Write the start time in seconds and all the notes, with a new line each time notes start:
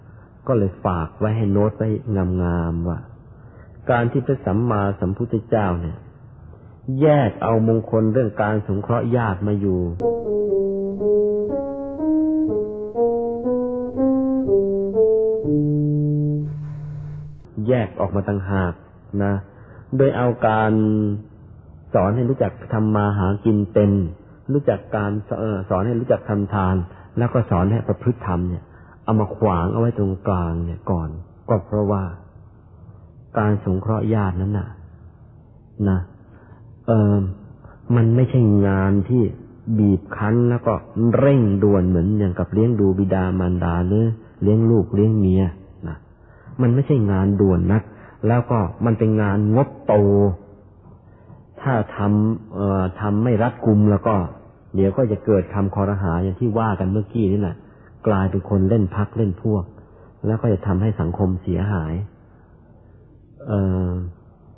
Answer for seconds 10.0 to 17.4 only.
10.00 A#3
10.24 G#3
10.47 G3
10.98 G#3
11.49 C#4
11.98 D#4
12.48 G#3
12.95 A#3
13.43 B3
13.96 C4
14.46 G3
14.93 A3
15.44 D3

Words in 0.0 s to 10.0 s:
ก็เลยฝากไว้ให้โน้ตไว้งามๆว่าการที่พระสัมมาสัมพุทธเจ้าเนี่ยแยกเอามงคลเรื่องการสงเคราะห์ญาติมาอยู่